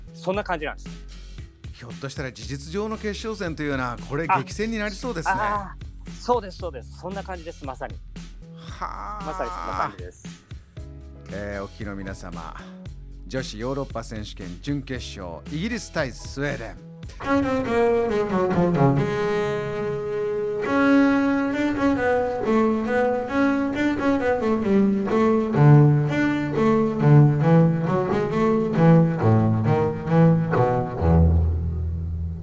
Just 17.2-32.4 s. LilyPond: \new Staff \with { instrumentName = "double bass" } { \time 4/4 \tempo 4 = 135 cis'8 c'8 ais4 gis8 fis8 f8 cis8 | gis2.~ gis8. cis'16~ | cis'4.~ cis'16 d'8 cis'8 b4 a16~ | a8. b4 cis'4 d'8 cis'8 b16~ |
b16 a8 g4 a4 d4~ d16 | d'4 a4 d4 e4 | fis8 gis8 a4 e4 a,4 | dis4 e4 b,4 e,4 | }